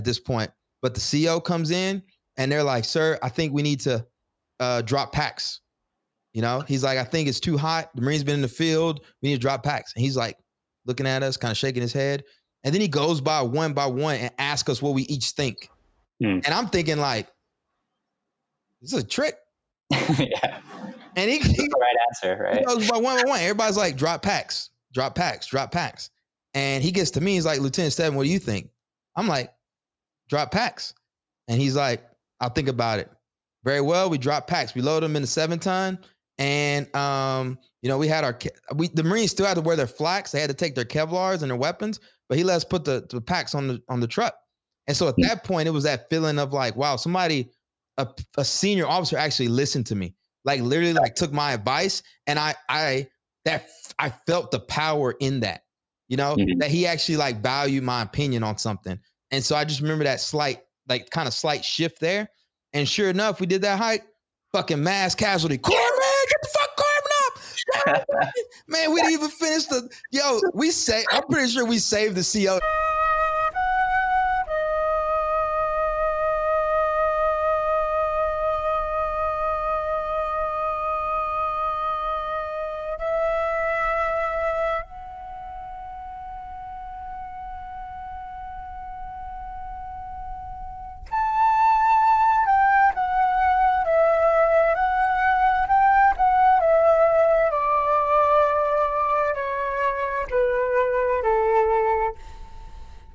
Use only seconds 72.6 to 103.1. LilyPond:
\new Staff \with { instrumentName = "flute" } { \time 4/4 \tempo 4 = 65 dis''4 fis''4 dis''2~ | dis''1~ | dis''2.~ dis''16 e''8.~ | e''4~ e''16 fis''2~ fis''8.~ |
fis''1 | a''4. g''8 fis''4 e''4 | fis''4 g''8 fis''8 e''4 d''4~ | d''4 cis''4 b'4 a'4 | }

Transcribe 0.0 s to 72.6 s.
this point. But the CO comes in and they're like, sir, I think we need to uh, drop packs. You know, he's like, I think it's too hot. The Marine's been in the field. We need to drop packs. And he's like, looking at us, kind of shaking his head. And then he goes by one by one and asks us what we each think. Hmm. And I'm thinking, like, this is a trick. yeah. And he, he the right answer, right? goes by one by one. Everybody's like, drop packs, drop packs, drop packs. And he gets to me, he's like, Lieutenant Seven, what do you think? I'm like, drop packs. And he's like, I'll think about it. Very well. We drop packs. We load them in the seven ton. And um, you know, we had our we the Marines still had to wear their flaks. They had to take their Kevlars and their weapons, but he let us put the, the packs on the on the truck. And so at that point, it was that feeling of like, wow, somebody, a, a senior officer actually listened to me. Like literally like took my advice. And I I that I felt the power in that, you know, Mhm. that he actually like valued my opinion on something. And so I just remember that slight, like kind of slight shift there. And sure enough, we did that hike. Fucking mass casualty. Corbin, get the fuck Corbin up. Man, we didn't even finish the yo. We say I'm pretty sure we saved the CO